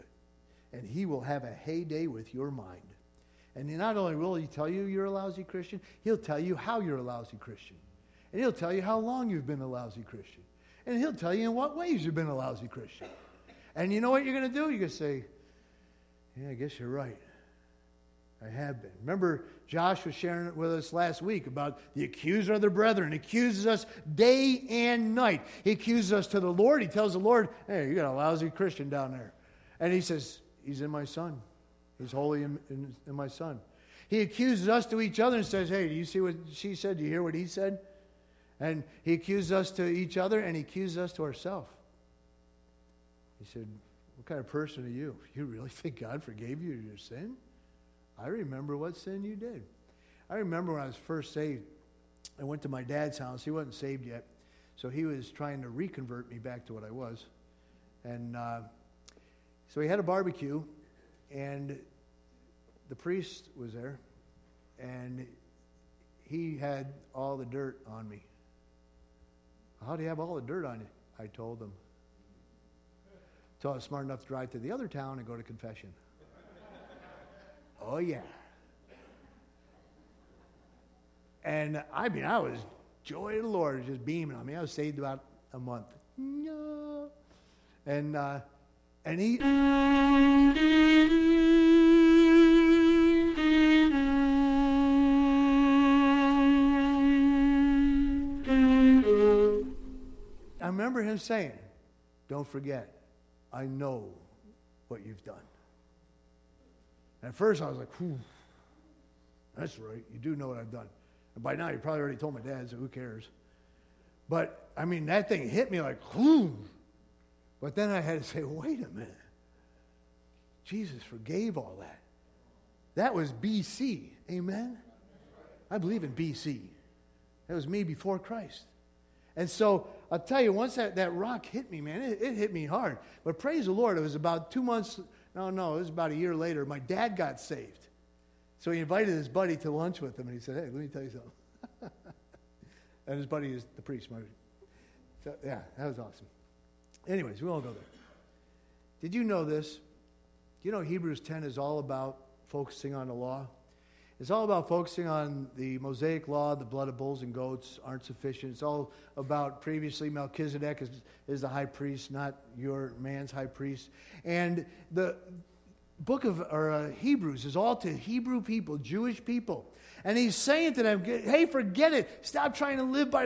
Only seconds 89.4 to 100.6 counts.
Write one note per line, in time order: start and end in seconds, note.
89.40 90.53 C#4
90.55 91.08 D#4
91.08 93.35 E4
93.36 93.90 D#4
93.90 98.43 C#4
98.46 99.03 C4
99.03 99.59 G#3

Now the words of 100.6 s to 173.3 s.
I remember him saying, Don't forget, I know what you've done. At first, I was like, That's right. You do know what I've done. And by now, you probably already told my dad, so who cares? But, I mean, that thing hit me like, Whew. But then I had to say, wait a minute. Jesus forgave all that. That was BC. Amen? I believe in BC. That was me before Christ. And so I'll tell you, once that, that rock hit me, man, it, it hit me hard. But praise the Lord, it was about two months, no, no, it was about a year later. My dad got saved. So he invited his buddy to lunch with him, and he said, Hey, let me tell you something. and his buddy is the priest. So, yeah, that was awesome. Anyways, we won't go there. Did you know this? You know, Hebrews 10 is all about focusing on the law. It's all about focusing on the Mosaic law, the blood of bulls and goats aren't sufficient. It's all about previously Melchizedek is, is the high priest, not your man's high priest. And the book of or, uh, Hebrews is all to Hebrew people, Jewish people. And he's saying to them, hey, forget it. Stop trying to live by